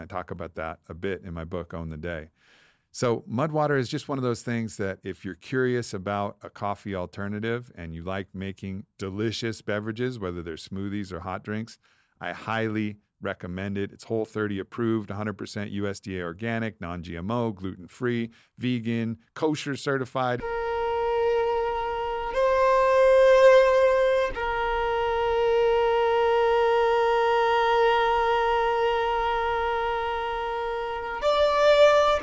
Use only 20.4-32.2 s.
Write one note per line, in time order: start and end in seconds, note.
20.40 22.34 A#4
22.34 24.30 C5
24.34 31.21 A#4
31.21 32.19 D5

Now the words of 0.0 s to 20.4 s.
I talk about that a bit in my book Own the Day. So, Mudwater is just one of those things that if you're curious about a coffee alternative and you like making delicious beverages, whether they're smoothies or hot drinks, I highly recommend it. It's Whole 30 approved, 100% USDA organic, non GMO, gluten free, vegan, kosher certified.